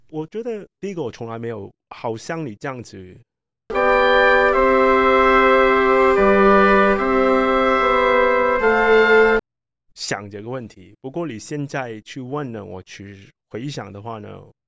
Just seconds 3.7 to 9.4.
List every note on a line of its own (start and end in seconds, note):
3.70 4.54 B3
3.70 8.56 G4
3.70 4.54 D5
3.70 4.52 G5
4.52 6.16 C4
4.52 6.16 C5
4.52 6.14 E5
6.15 6.98 G3
6.15 6.97 B4
6.15 6.96 D5
6.97 7.79 C4
6.97 9.39 C5
6.97 8.59 E5
7.80 8.60 B3
8.59 9.39 A3
8.59 9.39 A4
8.59 9.39 F5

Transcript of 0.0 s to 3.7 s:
我觉得第一个，我从来没有好像你这样子